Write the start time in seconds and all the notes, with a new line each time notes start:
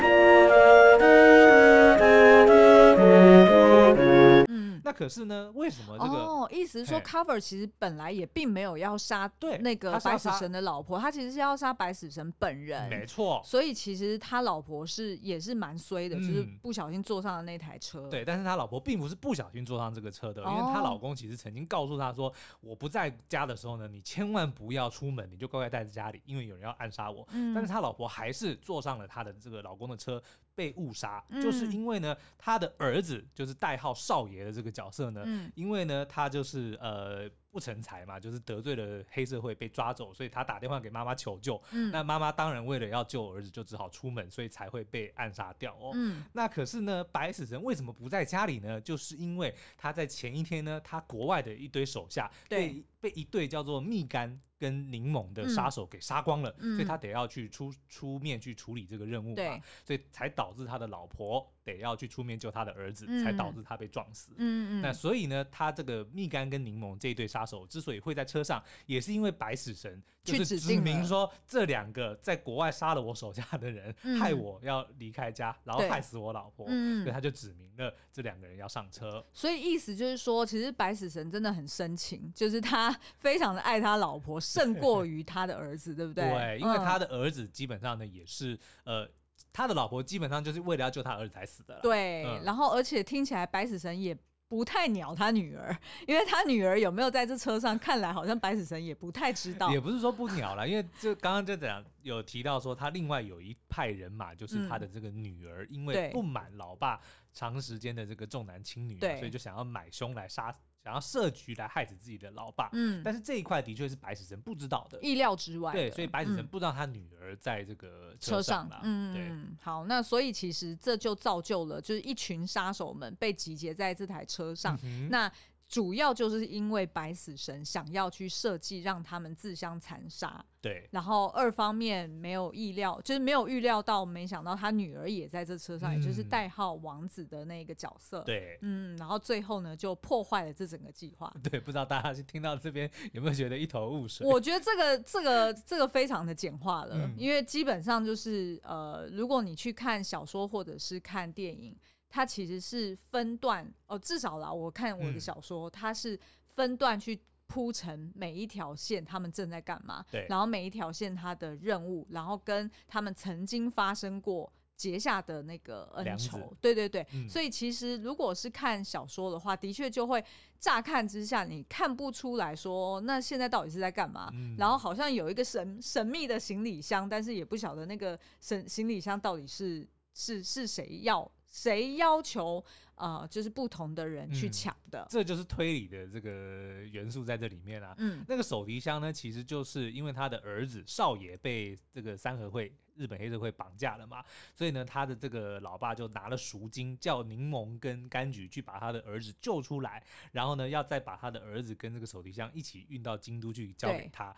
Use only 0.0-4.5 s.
0.00 A#3 F4 D5 A#5
0.48 A#4 F5
0.98 D#4 D#5 F#5
1.49 C#4
1.96 C4 G#4 G#5
2.47 C#4 C#5 E5
2.95 F#3 A4 D#5
3.22 F#4
3.47 G#3 D#4 C5
3.72 G#4
3.83 F#4
3.95 C#3 F4 G#4 C#5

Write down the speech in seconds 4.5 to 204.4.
嗯，那可是呢，为什么这个？哦，意思是说 Cover 其实本来也并没有要杀对那个白死神的老婆，他其实是要杀白死神本人。没错。所以其实他老婆是也是蛮衰的，就是不小心坐上了那台车。对，但是他老婆并不是不小心坐上这个车的，因为她老公其实曾经告诉她说：“我不在家的时候呢，你千万不要出门，你就乖乖待在家里，因为有人要暗杀我。”嗯。但是他老婆还是坐上了他的这个老公的车。被误杀，就是因为呢，他的儿子就是代号少爷的这个角色呢，嗯、因为呢，他就是呃。不成才嘛，就是得罪了黑社会被抓走，所以他打电话给妈妈求救。嗯，那妈妈当然为了要救儿子，就只好出门，所以才会被暗杀掉哦。嗯，那可是呢，白死神为什么不在家里呢？就是因为他在前一天呢，他国外的一堆手下被对被一对叫做蜜柑跟柠檬的杀手给杀光了，嗯、所以他得要去出出面去处理这个任务嘛，所以才导致他的老婆得要去出面救他的儿子，嗯、才导致他被撞死。嗯嗯，那所以呢，他这个蜜柑跟柠檬这一对杀杀手之所以会在车上，也是因为白死神就是指明说，这两个在国外杀了我手下的人，害我要离开家，然后害死我老婆，所以他就指明了这两个人要上车。所以意思就是说，其实白死神真的很深情，就是他非常的爱他老婆，胜过于他的儿子，对不对？对，因为他的儿子基本上呢，也是呃，他的老婆基本上就是为了要救他儿子才死的。对，然后而且听起来白死神也。不太鸟他女儿， 因为他女儿有没有在这车上，看来好像白死神也不太知道。也不是说不鸟了，因为就刚刚就讲有提到说，他另外有一派人马，就是他的这个女儿，因为不满老爸长时间的这个重男轻女，对所以就想要买凶来杀。想要设局来害死自己的老爸，嗯，但是这一块的确是白死神不知道的，意料之外。对，所以白死神不知道他女儿在这个车上了。嗯，对。好，那所以其实这就造就了，就是一群杀手们被集结在这台车上。嗯、那主要就是因为白死神想要去设计让他们自相残杀。对，然后二方面没有意料，就是没有预料到，没想到他女儿也在这车上，嗯、也就是代号王子的那个角色。对，嗯，然后最后呢，就破坏了这整个计划。对，不知道大家听到这边有没有觉得一头雾水？我觉得这个这个这个非常的简化了，嗯、因为基本上就是呃，如果你去看小说或者是看电影，它其实是分段哦，至少啦，我看我的小说，嗯、它是分段去。铺成每一条线，他们正在干嘛？对，然后每一条线它的任务，然后跟他们曾经发生过结下的那个恩仇。对对对，嗯、所以其实如果是看小说的话，的确就会乍看之下你看不出来说，那现在到底是在干嘛？嗯、然后好像有一个神神秘的行李箱，但是也不晓得那个神行李箱到底是是是谁要。谁要求啊、呃？就是不同的人去抢的、嗯，这就是推理的这个元素在这里面啊。嗯，那个手提箱呢，其实就是因为他的儿子少爷被这个三合会。日本黑社会绑架了嘛，所以呢，他的这个老爸就拿了赎金，叫柠檬跟柑橘去把他的儿子救出来，然后呢，要再把他的儿子跟这个手提箱一起运到京都去交给他。